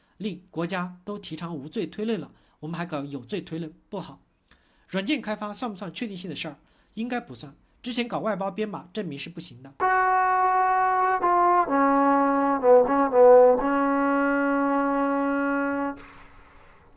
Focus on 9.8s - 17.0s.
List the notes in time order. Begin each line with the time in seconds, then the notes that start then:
9.80 F#4
11.21 F4
11.67 C#4
12.60 B3
12.87 C#4
13.10 B3
13.60 C#4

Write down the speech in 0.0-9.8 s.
令国家都提倡无罪推论了，我们还搞有罪推论，不好。软件开发算不算确定性的事儿？应该不算。之前搞外包编码，证明是不行的。